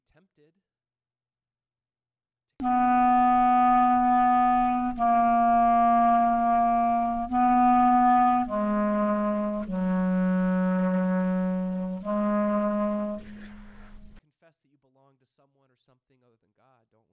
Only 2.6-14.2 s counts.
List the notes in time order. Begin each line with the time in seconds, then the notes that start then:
2.60 B3
4.95 A#3
7.28 B3
8.46 G#3
9.67 F#3
12.01 G#3